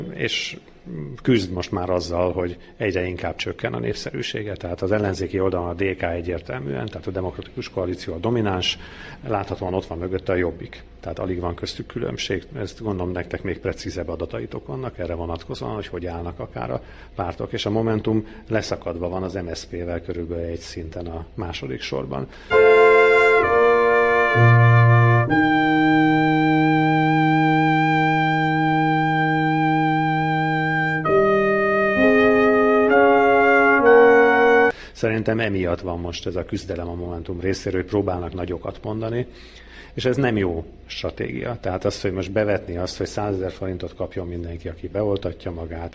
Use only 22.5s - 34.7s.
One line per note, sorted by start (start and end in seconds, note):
22.50 23.43 A3
22.50 25.27 F4
22.50 23.42 C5
22.50 23.42 F5
23.42 24.34 A#3
23.42 31.96 A#4
23.42 25.27 D5
24.34 25.26 A#2
25.27 31.04 D#3
25.27 32.88 D#4
25.27 31.04 G5
31.04 31.95 G3
31.04 32.89 D#5
31.95 32.87 C4
31.95 33.82 G#4
32.87 33.79 C#4
32.87 34.71 C#4
32.87 33.82 F5
33.79 34.71 A#3
33.79 34.71 A#4
33.79 34.71 F#5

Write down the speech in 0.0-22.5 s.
és küzd most már azzal, hogy egyre inkább csökken a népszerűsége. Tehát az ellenzéki oldalon a DK egyértelműen, tehát a demokratikus koalíció a domináns, láthatóan ott van mögötte a jobbik. Tehát alig van köztük különbség. Ezt gondolom nektek még precízebb adataitok vannak erre vonatkozóan, hogy hogy állnak akár a pártok. És a Momentum leszakadva van az MSZP-vel körülbelül egy szinten a második sorban.